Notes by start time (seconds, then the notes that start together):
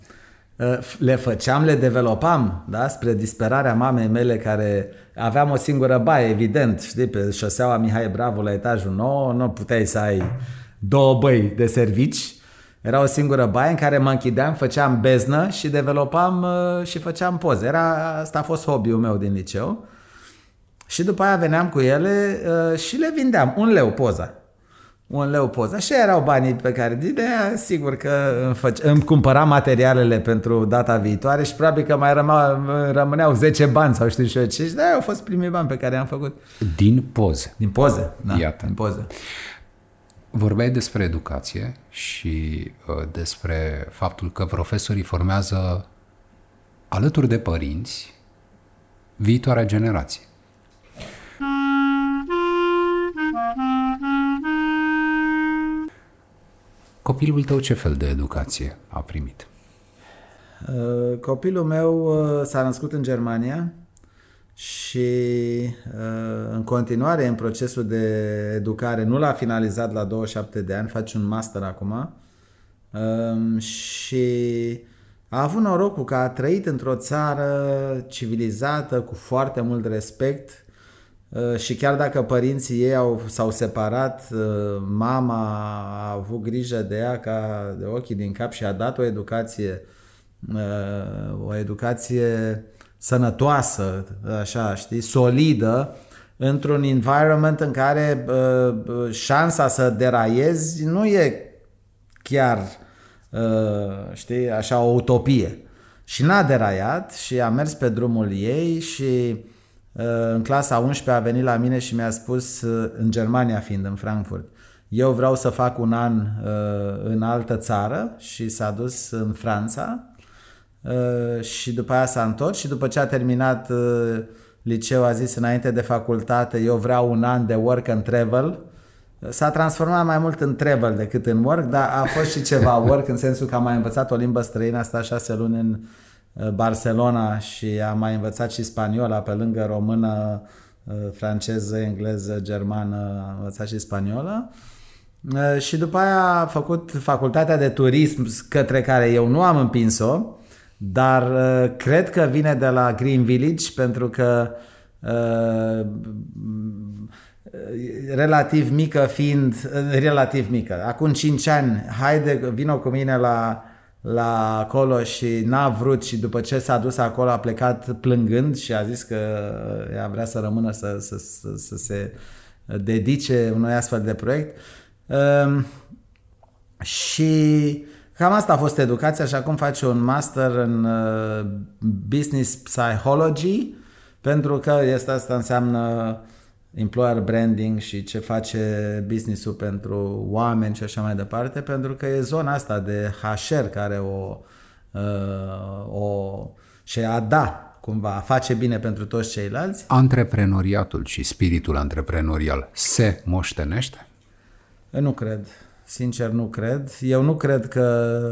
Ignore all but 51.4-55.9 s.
51.40 C#4
52.27 F4
53.13 D#4
53.33 A#3
53.54 C4
53.99 C#4
54.40 D#4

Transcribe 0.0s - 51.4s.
Uh, le făceam, le developam, da? spre disperarea mamei mele care aveam o singură baie, evident, știi, pe șoseaua Mihai Bravo la etajul 9, nu puteai să ai două băi de servici, era o singură baie în care mă închideam, făceam beznă și developam uh, și făceam poze. Era, asta a fost hobby-ul meu din liceu. Și după aia veneam cu ele uh, și le vindeam. Un leu poza un leu poza. Și erau banii pe care de aia, sigur că îmi, făce, îmi cumpăram materialele pentru data viitoare și probabil că mai răma, rămâneau 10 bani sau știu și eu ce. Și de au fost primii bani pe care i-am făcut. Din poze. Din poze, da. Iată. Din poze. Vorbeai despre educație și uh, despre faptul că profesorii formează alături de părinți viitoarea generație.